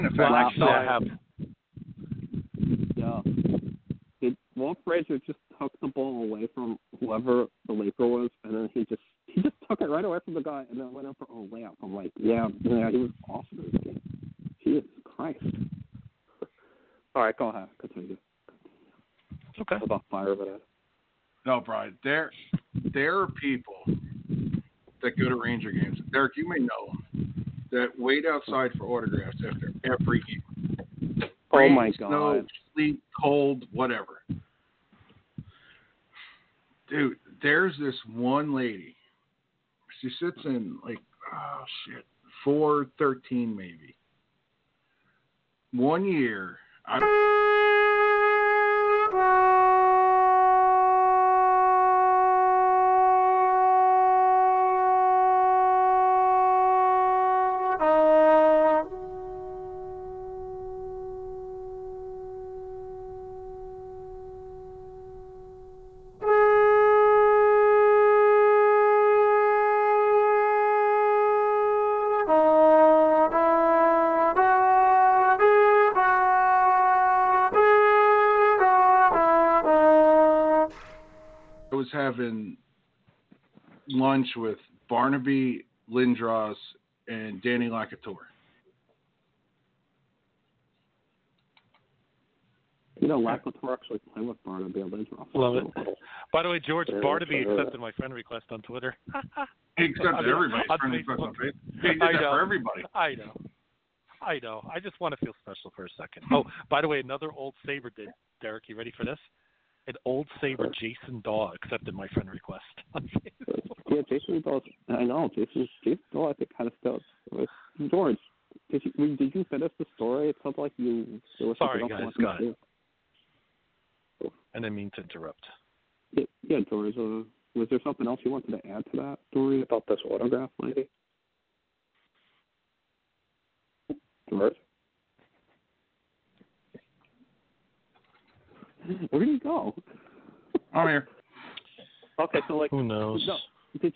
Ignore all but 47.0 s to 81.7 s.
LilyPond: \new Staff \with { instrumentName = "trombone" } { \time 4/4 \tempo 4 = 57 gis'2 fis'2~ | fis'1~ | fis'2~ fis'16 dis'4 fis'8.~ | fis'1~ |
fis'2~ fis'16 gis'4.~ gis'16~ | gis'1 | dis'4 e'4 fis'4 gis'8 fis'8~ | fis'4 gis'4 fis'8 e'8 dis'4 | }